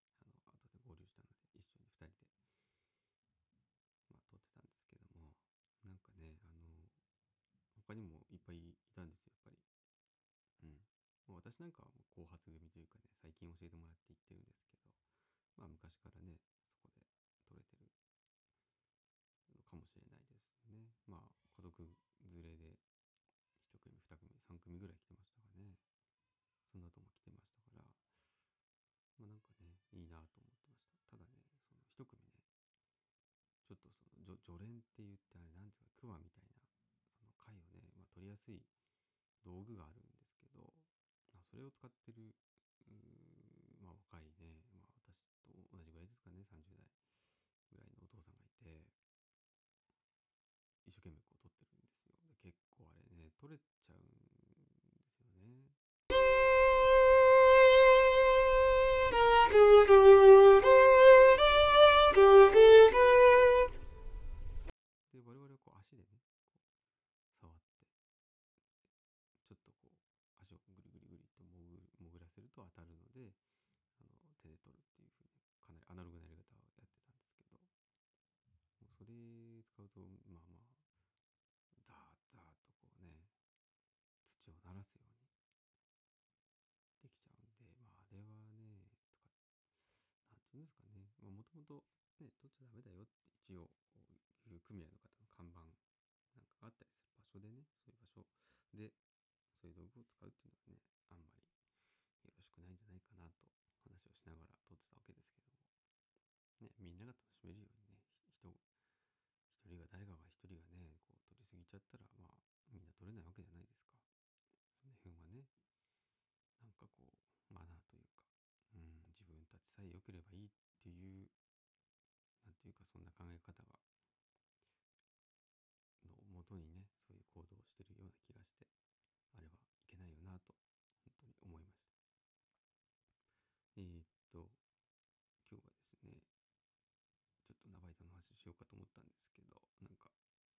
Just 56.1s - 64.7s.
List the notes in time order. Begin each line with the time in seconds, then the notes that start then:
56.10 C5
59.11 A#4
59.52 G#4
59.88 G4
60.63 C5
61.38 D5
62.14 G4
62.53 A4
62.93 B4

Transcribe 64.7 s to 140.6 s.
で我々はこう足でねこう触ってちょっとこう足をぐりぐりぐりと潜潜らせると当たるのであの手で取るっていうふうにかなりアナログなやり方をやってたんですけどもうそれ使うとまあまあザーザーとこうね土を鳴らすようにできちゃうんでまああれはねとかなんていうんですかね。もともとね取っちゃダメだよって一応こういう組合の方の看板なんかがあったりする場所でねそういう場所でそういう道具を使うっていうのはねあんまりよろしくないんじゃないかなと話をしながら撮ってたわけですけども。ねみんなが楽しめるようにね人一人が誰かが一人がねこう取りすぎちゃったらまあみんな取れないわけじゃないですか。その辺はねなんかこうマナーというか、うん、自分たちさえ良ければいいっていうなんていうかそんな考え方がのもとにねそういう行動をしてるような気がして。あれはいけないよなと本当に思いました。えー、っと今日はですねちょっとナバイトの話しようかと思ったんですけどなんか